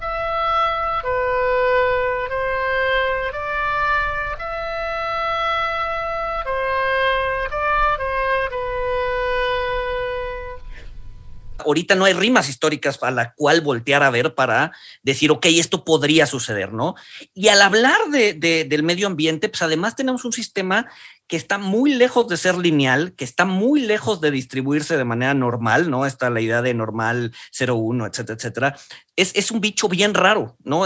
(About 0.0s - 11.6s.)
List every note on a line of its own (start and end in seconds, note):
0.00 1.03 E5
1.03 2.29 B4
2.29 3.32 C5
3.32 4.35 D5
4.39 6.45 E5
6.45 7.48 C5
7.50 7.98 D5
7.98 8.50 C5
8.50 10.57 B4